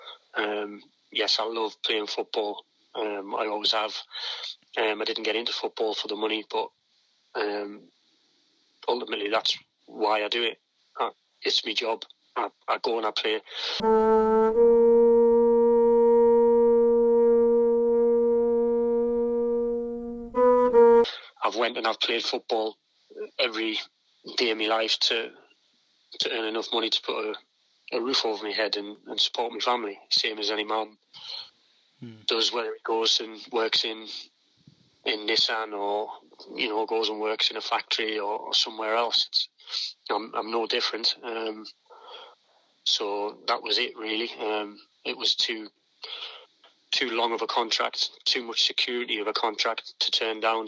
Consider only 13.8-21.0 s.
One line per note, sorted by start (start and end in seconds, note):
13.80 14.52 A3
14.52 20.31 A#3
20.34 20.70 B3
20.72 21.04 A#3